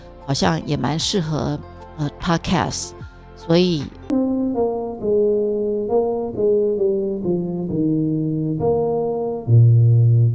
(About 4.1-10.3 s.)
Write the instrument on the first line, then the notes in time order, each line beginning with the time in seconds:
tuba
4.10 C4
4.54 A#3
5.00 G#3
5.88 A#3
6.36 G#3
6.77 G3
7.23 F3
7.69 D#3
8.59 A#3
9.46 A#2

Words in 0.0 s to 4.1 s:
好像也蛮适合 呃 podcast，所以